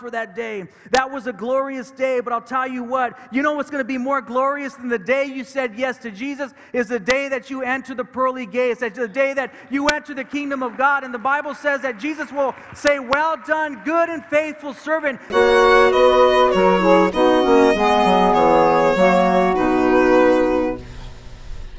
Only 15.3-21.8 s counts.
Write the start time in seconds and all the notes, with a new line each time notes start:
15.30 A#3 F#4 C#5 F#5
15.89 B3 B4 D#5
16.51 F#3 A#4 C#5
16.78 E4 G#4
17.12 B3 D#4 F#4 D#5
17.41 A#3 C#4
17.74 G#3 B3 G#4
18.04 F#3
18.33 E3 C#5
18.95 F#3 A#3 F#4
19.54 B2 D#4 B4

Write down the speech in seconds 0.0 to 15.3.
for that day. That was a glorious day, but I'll tell you what, you know what's going to be more glorious than the day you said yes to Jesus is the day that you enter the pearly gates. It's the day that you enter the kingdom of God. And the Bible says that Jesus will say, Well done, good and faithful servant.